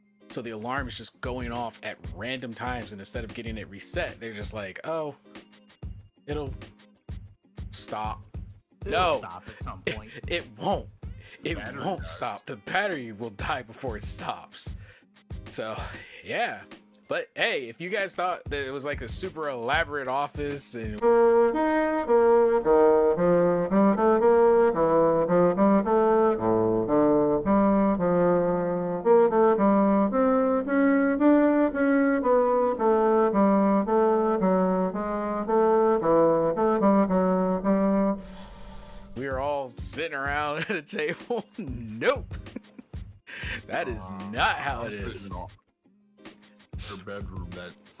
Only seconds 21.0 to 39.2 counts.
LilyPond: \new Staff \with { instrumentName = "bassoon" } { \time 4/4 \tempo 4 = 112 ais4 dis'4 ais4 dis4 | f4 g8 a8 ais4 e4 | f8 g8 a4 a,4 d4 | g4 f2 ais8 a8 |
g4 c'4 cis'4 d'4 | cis'4 b4 a4 g4 | a4 fis4 gis4 a4 | e4 a8 g8 fis4 g4 | }